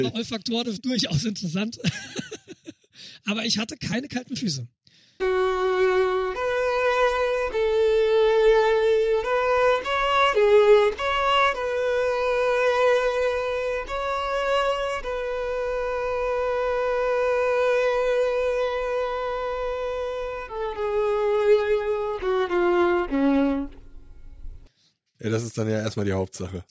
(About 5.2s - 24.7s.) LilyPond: \new Staff \with { instrumentName = "violin" } { \time 4/4 \tempo 4 = 104 fis'2 b'2 | a'2. b'4 | cis''4 gis'4 cis''4 b'4~ | b'2. cis''4~ |
cis''4 b'2.~ | b'1~ | b'2~ b'8 a'8 gis'4~ | gis'4. fis'8 f'4 cis'4 | }